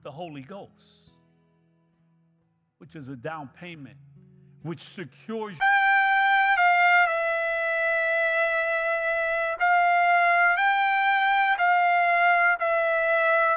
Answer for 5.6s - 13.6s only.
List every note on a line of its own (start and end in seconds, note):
5.60 6.56 G5
6.56 7.06 F5
7.06 9.56 E5
9.59 10.57 F5
10.57 11.57 G5
11.58 12.58 F5
12.59 13.57 E5